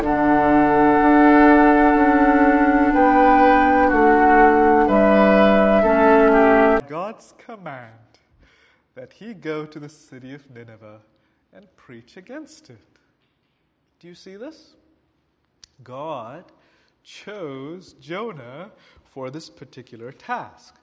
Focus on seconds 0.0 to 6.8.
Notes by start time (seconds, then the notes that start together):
0.00 D3 D4 A4 F#5
1.01 D4
1.94 C#4
2.93 B3 B4 G5
3.87 A3 F#4 F#5
4.87 G3 B4 E5
5.82 A3 C#4 A4
6.32 G4